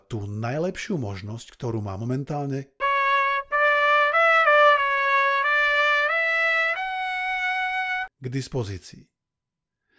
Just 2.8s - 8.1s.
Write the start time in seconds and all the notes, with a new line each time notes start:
2.80 C#5
3.51 D5
4.12 E5
4.45 D5
4.78 C#5
5.43 D5
6.08 E5
6.75 F#5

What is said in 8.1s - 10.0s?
k dispozícii.